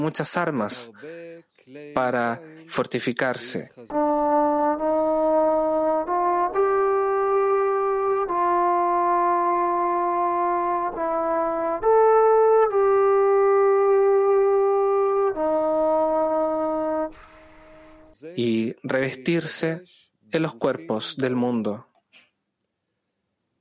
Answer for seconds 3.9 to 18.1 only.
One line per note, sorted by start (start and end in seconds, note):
3.90 4.78 D4
4.78 6.06 D#4
6.06 6.50 F4
6.54 8.28 G4
8.28 10.92 F4
10.95 11.81 E4
11.81 12.70 A4
12.70 15.34 G4
15.35 17.11 D#4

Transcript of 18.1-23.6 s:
y revestirse en los cuerpos del mundo.